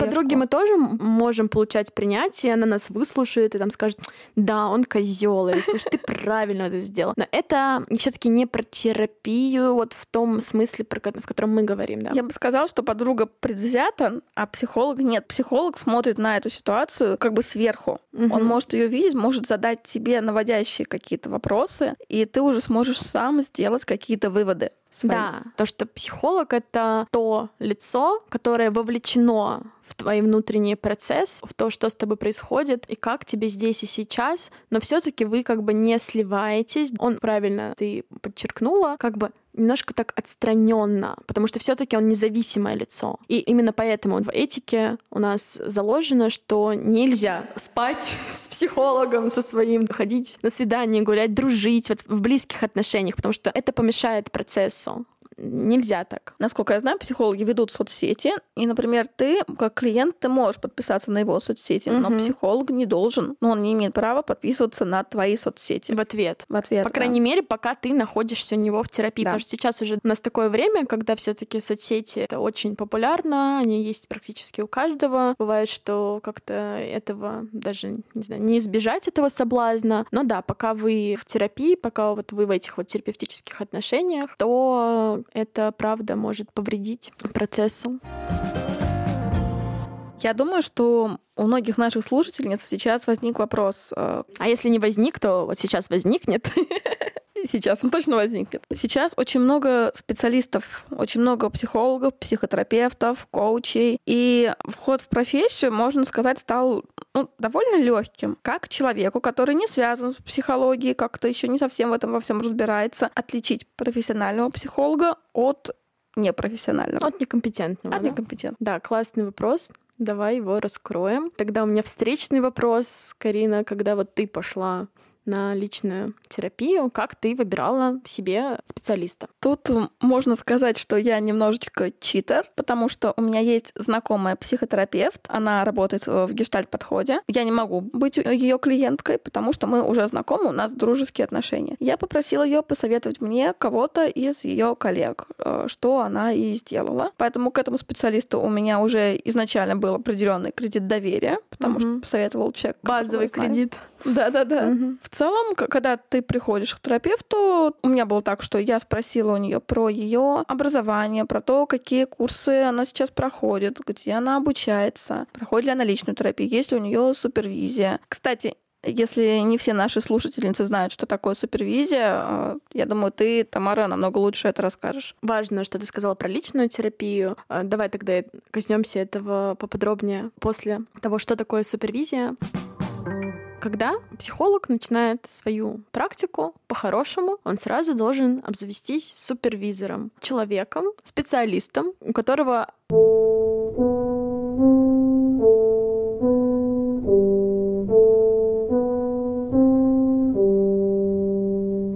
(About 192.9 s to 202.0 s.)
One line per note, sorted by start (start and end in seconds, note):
192.90 193.72 A3
193.77 194.57 B3
194.57 195.38 C4
195.38 196.20 A3
196.20 197.02 B3
197.05 197.88 G3
197.88 198.69 A3
198.69 199.51 B3
199.51 200.33 C4
200.33 201.96 G3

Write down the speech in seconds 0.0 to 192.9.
Ну, от подруги мы тоже можем получать принятие, она нас выслушает и там скажет, да, он козел, или слушай, ты правильно это сделал. Но это все-таки не про терапию, вот в том смысле, в котором мы говорим, да. Я бы сказала, что подруга предвзята, а психолог нет. Психолог смотрит на эту ситуацию как бы сверху. Угу. Он может ее видеть увидеть, может задать тебе наводящие какие-то вопросы, и ты уже сможешь сам сделать какие-то выводы. Свои. Да, то что психолог это то лицо, которое вовлечено в твой внутренний процесс, в то, что с тобой происходит и как тебе здесь и сейчас, но все-таки вы как бы не сливаетесь. Он правильно ты подчеркнула, как бы немножко так отстраненно, потому что все-таки он независимое лицо. И именно поэтому в этике у нас заложено, что нельзя спать с психологом, со своим, ходить на свидание, гулять, дружить вот в близких отношениях, потому что это помешает процессу song. Нельзя так. Насколько я знаю, психологи ведут соцсети, и, например, ты, как клиент, ты можешь подписаться на его соцсети, угу. но психолог не должен, но он не имеет права подписываться на твои соцсети. В ответ. В ответ, По да. крайней мере, пока ты находишься у него в терапии. Да. Потому что сейчас уже у нас такое время, когда все таки соцсети это очень популярно, они есть практически у каждого. Бывает, что как-то этого даже, не знаю, не избежать этого соблазна. Но да, пока вы в терапии, пока вот вы в этих вот терапевтических отношениях, то это правда может повредить процессу. Я думаю, что у многих наших слушательниц сейчас возник вопрос. Э, а если не возник, то вот сейчас возникнет. Сейчас он точно возникнет. Сейчас очень много специалистов, очень много психологов, психотерапевтов, коучей. И вход в профессию, можно сказать, стал ну, довольно легким. Как человеку, который не связан с психологией, как-то еще не совсем в этом во всем разбирается, отличить профессионального психолога от непрофессионального. От некомпетентного. От да? некомпетентного. Да, классный вопрос. Давай его раскроем. Тогда у меня встречный вопрос, Карина, когда вот ты пошла на личную терапию, как ты выбирала себе специалиста? Тут можно сказать, что я немножечко читер, потому что у меня есть знакомая психотерапевт, она работает в гештальт-подходе. Я не могу быть ее клиенткой, потому что мы уже знакомы, у нас дружеские отношения. Я попросила ее посоветовать мне кого-то из ее коллег, э, что она и сделала. Поэтому к этому специалисту у меня уже изначально был определенный кредит доверия, потому угу. что посоветовал человек. Базовый кредит. Да-да-да. Угу. В целом, когда ты приходишь к терапевту, у меня было так, что я спросила у нее про ее образование, про то, какие курсы она сейчас проходит, где она обучается, проходит ли она личную терапию, есть ли у нее супервизия. Кстати, если не все наши слушательницы знают, что такое супервизия, э, я думаю, ты, Тамара, намного лучше это расскажешь. Важно, что ты сказала про личную терапию. Э, давай тогда коснемся этого поподробнее после того, что такое супервизия. Когда психолог начинает свою практику, по-хорошему, он сразу должен обзавестись супервизором, человеком, специалистом, у которого